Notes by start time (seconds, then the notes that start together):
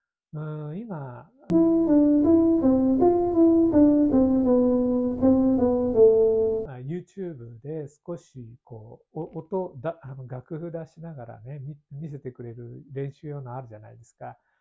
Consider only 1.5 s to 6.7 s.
1.50 E4
1.86 D4
2.24 E4
2.61 C4
3.01 F4
3.33 E4
3.72 D4
4.11 C4
4.44 B3
5.21 C4
5.58 B3
5.94 A3